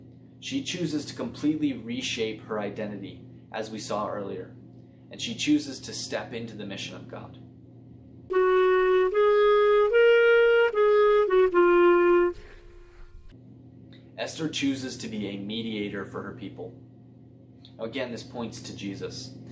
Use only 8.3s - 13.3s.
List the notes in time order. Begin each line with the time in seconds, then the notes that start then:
8.30 F#4
9.11 G#4
9.90 A#4
10.73 G#4
11.27 F#4
11.51 F4